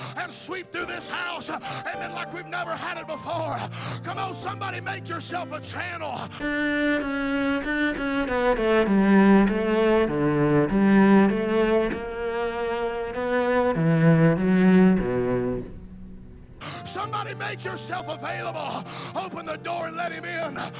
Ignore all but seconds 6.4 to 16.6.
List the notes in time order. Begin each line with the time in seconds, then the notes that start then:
6.40 D4
7.01 C#4
7.64 D4
7.97 C#4
8.28 B3
8.57 A3
8.86 G3
9.48 A3
10.08 D3
10.70 G3
11.29 A3
11.92 A#3
13.14 B3
13.75 E3
14.36 F#3
14.99 B2